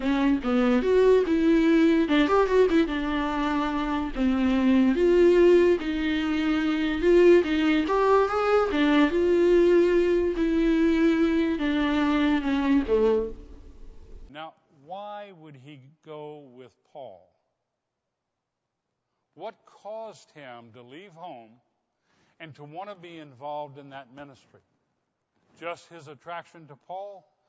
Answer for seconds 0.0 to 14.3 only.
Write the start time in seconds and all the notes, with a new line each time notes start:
0.00 C#4
0.43 B3
0.82 F#4
1.26 E4
2.08 D4
2.27 G4
2.46 F#4
2.70 E4
2.87 D4
4.15 C4
4.95 F4
5.80 D#4
7.01 F4
7.44 D#4
7.87 G4
8.28 G#4
8.71 D4
9.10 F4
10.36 E4
11.59 D4
12.41 C#4
12.87 A3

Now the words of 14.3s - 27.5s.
Now, why would he go with Paul? What caused him to leave home and to want to be involved in that ministry? Just his attraction to Paul?